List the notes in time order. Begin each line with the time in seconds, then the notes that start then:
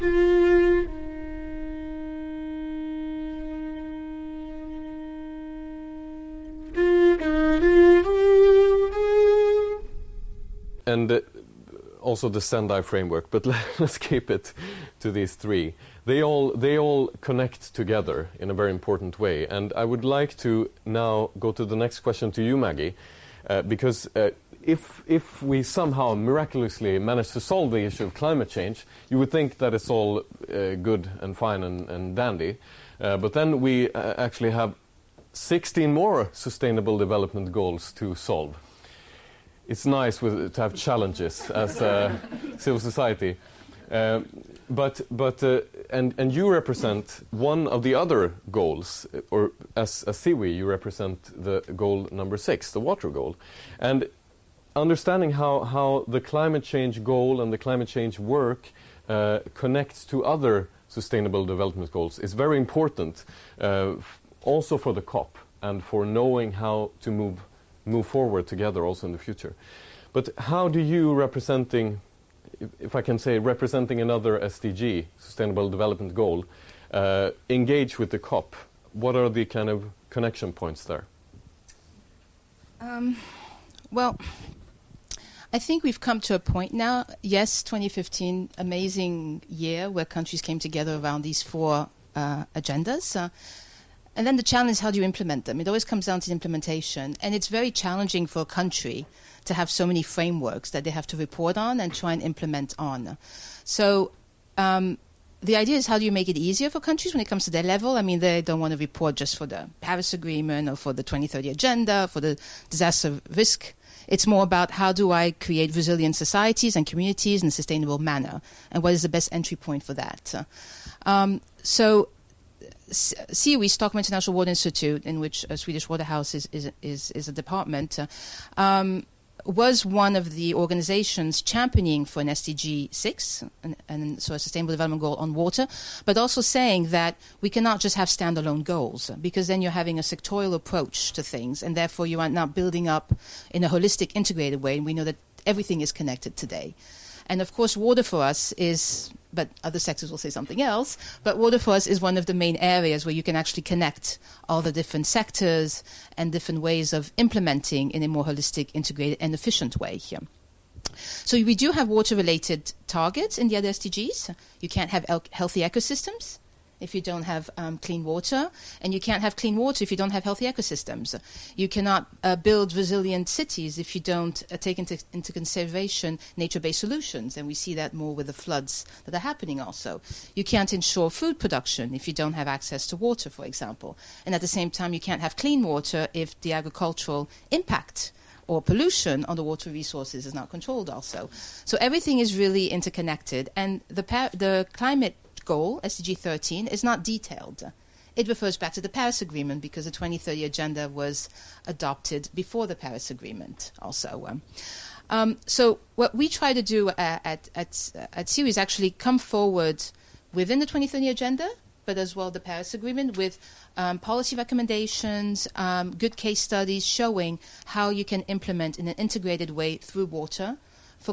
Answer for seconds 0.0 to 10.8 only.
0.00 F4
0.86 D#4
6.75 F4
7.19 D#4
7.61 F4
8.04 G4
8.91 G#4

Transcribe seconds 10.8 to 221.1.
and also the Sendai framework. But let's keep it to these three. They all they all connect together in a very important way, and I would like to now go to the next question to you, Maggie, uh, because. Uh, if, if we somehow miraculously manage to solve the issue of climate change, you would think that it's all uh, good and fine and, and dandy. Uh, but then we uh, actually have 16 more sustainable development goals to solve. It's nice with, to have challenges as a civil society. Uh, but but uh, and and you represent one of the other goals, or as a SIWI, you represent the goal number six, the water goal, and understanding how, how the climate change goal and the climate change work uh, connects to other sustainable development goals is very important, uh, also for the COP and for knowing how to move, move forward together also in the future. But how do you, representing, if, I can say, representing another SDG, Sustainable Development Goal, uh, engage with the COP? What are the kind of connection points there? Um, well, I think we've come to a point now. Yes, 2015, amazing year where countries came together around these four uh, agendas. Uh, and then the challenge is how do you implement them? It always comes down to implementation. And it's very challenging for a country to have so many frameworks that they have to report on and try and implement on. So um, the idea is how do you make it easier for countries when it comes to their level? I mean, they don't want to report just for the Paris Agreement or for the 2030 Agenda, for the disaster risk. It's more about how do I create resilient societies and communities in a sustainable manner, and what is the best entry point for that. Um, so, SIWI, Stockholm International Water Institute, in which Swedish Water House is, is, is, is a department, uh, um, was one of the organizations championing for an SDG 6, and, and, so a sustainable development goal on water, but also saying that we cannot just have standalone goals, because then you're having a sectorial approach to things, and therefore you are not building up in a holistic, integrated way, and we know that everything is connected today. And of course, water for us is, but other sectors will say something else, but water for us is one of the main areas where you can actually connect all the different sectors and different ways of implementing in a more holistic, integrated, and efficient way here. So we do have water-related targets in the other SDGs. You can't have el- healthy ecosystems if you don't have um, clean water, and you can't have clean water if you don't have healthy ecosystems. You cannot uh, build resilient cities if you don't uh, take into, into consideration nature based solutions, and we see that more with the floods that are happening also. You can't ensure food production if you don't have access to water, for example. And at the same time, you can't have clean water if the agricultural impact or pollution on the water resources is not controlled also. So everything is really interconnected, and the, the climate goal, SDG 13, is not detailed. It refers back to the Paris Agreement because the 2030 Agenda was adopted before the Paris Agreement, also. Um, so, what we try to do at, at, at, at is actually come forward within the 2030 Agenda, but as well the Paris Agreement with um, policy recommendations, um, good case studies showing how you can implement in an integrated way through water for